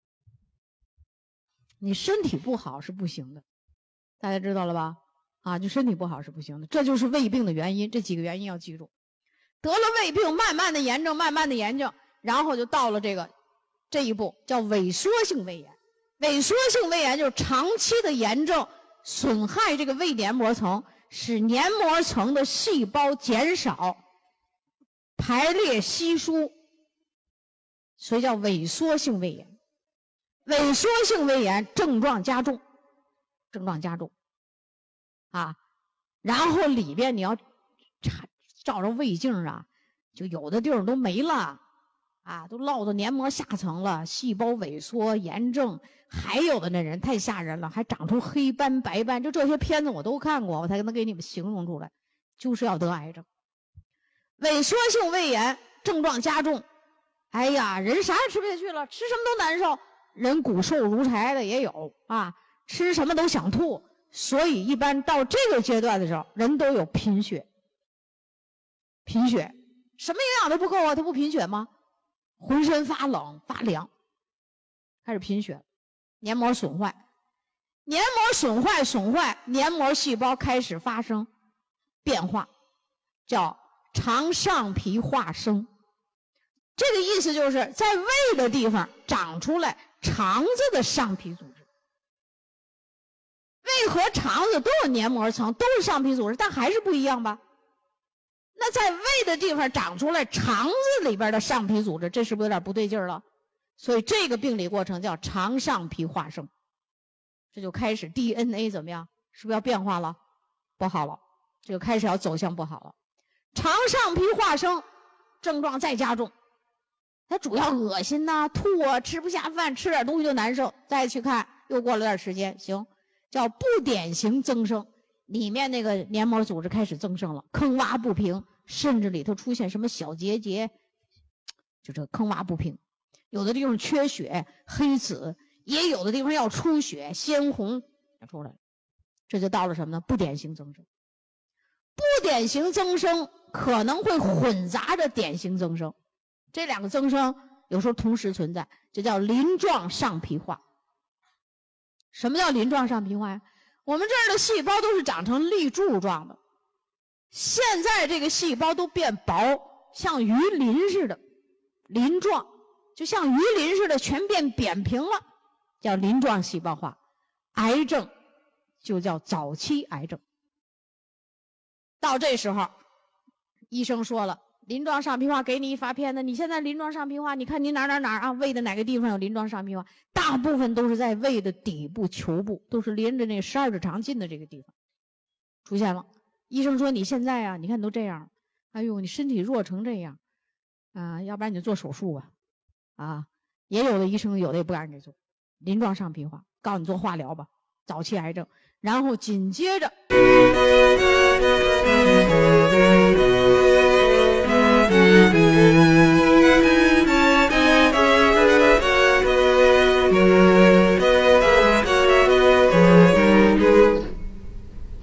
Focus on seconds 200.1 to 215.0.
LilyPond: <<
  \new Staff \with { instrumentName = "violin" } { \time 4/4 \tempo 4 = 138 b'4 dis''4 fis''4 dis''4 | e''8 dis''8 cis''2 dis''4~ | dis''2 e''4 fis''4 | gis''2~ gis''8 fis''8 gis''4 |
a''4 gis''4 e''4~ e''16 fis''16 e''8 | fis''4 dis''2 cis''4~ | cis''4 dis''4 e''4 fis''8 e''8 | dis''4 cis''2 b'4 | }
  \new Staff \with { instrumentName = "violin" } { \time 4/4 fis'4 b'4 cis''4 b'4~ | b'2 ais'4 b'4~ | b'2. a'4 | gis'8 a'8 b'2. |
cis''4 dis''4 cis''4 b'4 | cis''4 b'2 ais'4~ | ais'4 b'2 cis''4 | b'2 ais'4 gis'4 | }
  \new Staff \with { instrumentName = "viola" } { \time 4/4 dis'4 fis'2. | b4 gis'4 fis'2~ | fis'2 b4 cis'8 dis'8 | e'1~ |
e'4 dis'4 gis'2 | fis'1~ | fis'2 gis'4 fis'4~ | fis'4 gis'4 dis'2 | }
  \new Staff \with { instrumentName = "cello" } { \time 4/4 b,4 b4 ais4 b8 ais8 | gis8 fis8 e4 fis4 b,4 | b4 a4 gis4 fis4 | e2 e'4 dis'4 |
cis'4 c'4 cis'4 d'4 | ais4 b2 fis4~ | fis4 b4 ais8 gis8 ais4 | b4 f4 g4 gis4 | }
>>